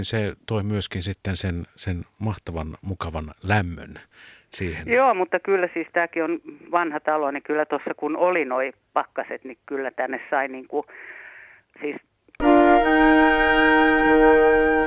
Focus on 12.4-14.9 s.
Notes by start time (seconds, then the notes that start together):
12.40 D4 F4 A#4 F5
12.81 D#4 G5
14.05 D#3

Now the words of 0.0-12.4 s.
niin se toi myöskin sitten sen, sen mahtavan, mukavan lämmön siihen. Joo, mutta kyllä siis tämäkin on vanha talo, niin kyllä tuossa kun oli noi pakkaset, niin kyllä tänne sai niin kuin, siis